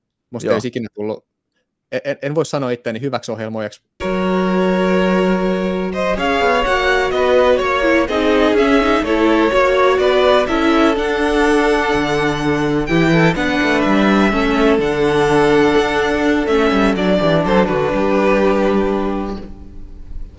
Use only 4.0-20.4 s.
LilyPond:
<<
  \new Staff \with { instrumentName = "violin" } { \time 4/4 \tempo 4 = 125 cis''1 | dis''8 f''4 fis''4 dis''4 cis''8~ | cis''8 dis''4 e''4 cis''4.~ | cis''8 d''4 e''4 fis''4.~ |
fis''2~ fis''8 g''4 fis''8~ | fis''8 e''2 fis''4.~ | fis''2 e''4 d''4 | c''8 b'2.~ b'8 | }
  \new Staff \with { instrumentName = "violin" } { \time 4/4 ais'1 | c''8 cis''2 b'4 cis''8~ | cis''8 gis'2 a'4 cis''8~ | cis''8 b'4 a'2~ a'8~ |
a'2~ a'8 g'8 a'8 b'8~ | b'4. a'2~ a'8~ | a'2.~ a'8 g'8 | a'8 fis'8 g'2. | }
  \new Staff \with { instrumentName = "viola" } { \time 4/4 fis'1~ | fis'8 gis'4 fis'2~ fis'8 | e'8 dis'4 cis'8 dis'8 e'4 fis'8~ | fis'4. e'4 d'4.~ |
d'2~ d'8 e'4 d'8~ | d'4. cis'4 d'4.~ | d'2 cis'4 d'4~ | d'1 | }
  \new Staff \with { instrumentName = "cello" } { \time 4/4 fis1~ | fis8 cis'8 b8 ais4 b4 ais8~ | ais8 c'4 cis'4 a4 ais8~ | ais8 b4 cis'4 d'4.~ |
d'8 d2 e4 b8 | a8 g4 a4 d4.~ | d8 d'4. a8 g8 fis8 e8 | fis8 d8 g2. | }
>>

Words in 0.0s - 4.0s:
Musta Joo. ei ikinä tullut, en, en voi sanoa itseäni hyväksi ohjelmoijaksi,